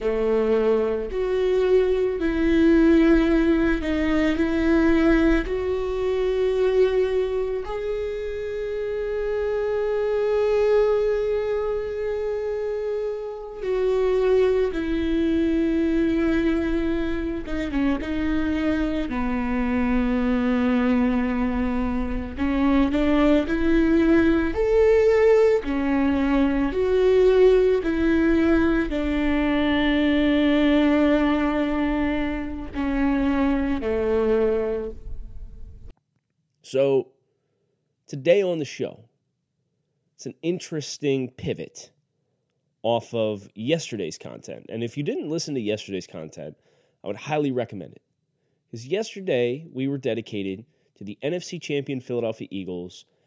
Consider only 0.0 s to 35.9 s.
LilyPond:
\new Staff \with { instrumentName = "viola" } { \time 4/4 \tempo 4 = 55 a4 fis'4 e'4. dis'8 | e'4 fis'2 gis'4~ | gis'1~ | gis'8 fis'4 e'2~ e'8 |
dis'16 cis'16 dis'4 b2~ b8~ | b8 cis'8 d'8 e'4 a'4 cis'8~ | cis'8 fis'4 e'4 d'4.~ | d'2 cis'4 a4 | }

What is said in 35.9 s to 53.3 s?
So, today on the show, it's an interesting pivot off of yesterday's content. And if you didn't listen to yesterday's content, I would highly recommend it. Because yesterday we were dedicated to the NFC champion Philadelphia Eagles